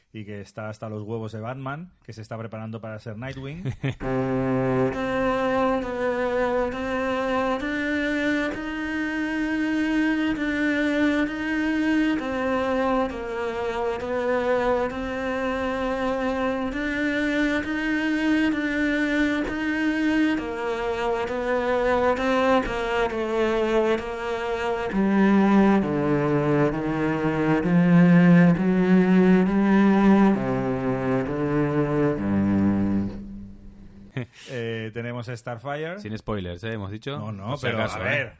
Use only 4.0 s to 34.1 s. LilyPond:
\new Staff \with { instrumentName = "cello" } { \time 4/4 \tempo 4 = 66 c4 c'4 b4 c'4 | d'4 dis'2 d'4 | dis'4 c'4 ais4 b4 | c'2 d'4 dis'4 |
d'4 dis'4 ais4 b4 | c'8 ais8 a4 ais4 g4 | d4 dis4 f4 fis4 | g4 c4 d4 g,4 | }